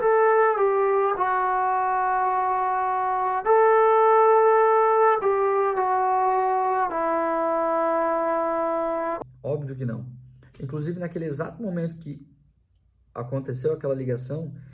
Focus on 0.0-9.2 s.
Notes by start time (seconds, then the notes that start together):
0.00 A4
0.57 G4
1.16 F#4
3.45 A4
5.21 G4
5.76 F#4
6.90 E4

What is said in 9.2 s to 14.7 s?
óbvio que não. Inclusive, naquele exato momento que aconteceu aquela ligação,